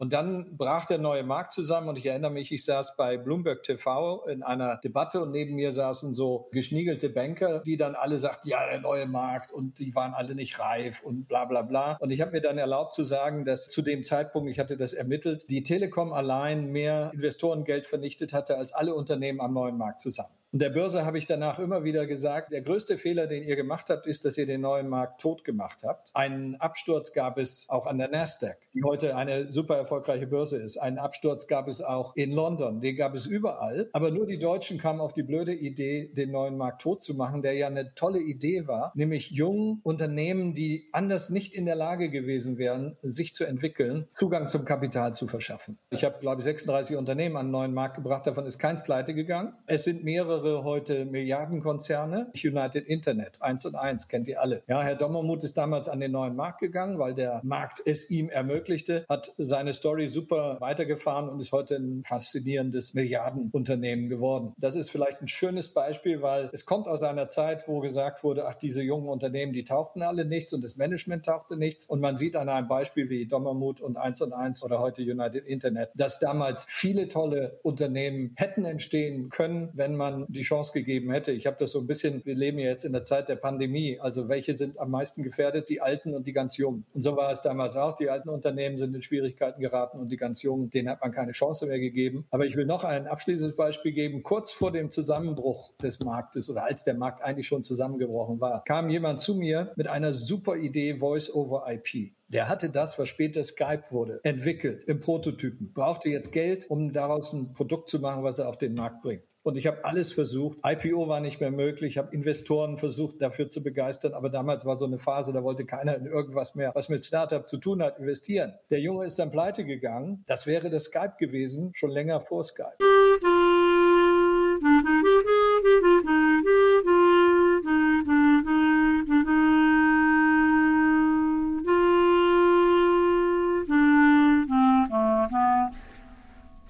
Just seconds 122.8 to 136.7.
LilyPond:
\new Staff \with { instrumentName = "clarinet" } { \time 4/4 \tempo 4 = 149 g'4 f'2.~ | f'8 d'8 dis'8 g'8 gis'4 g'8 f'8 | dis'4 g'4 f'2 | dis'4 d'4 dis'4. d'8 |
dis'1~ | dis'2 f'2~ | f'2. d'4~ | d'4 c'4 a4 b4 | }